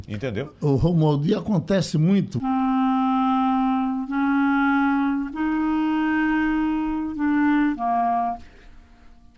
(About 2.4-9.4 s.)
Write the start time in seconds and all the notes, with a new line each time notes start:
2.40 C4
4.07 C#4
5.33 D#4
7.15 D4
7.75 A#3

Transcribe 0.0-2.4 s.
Entendeu? O Romualdo, e acontece muito,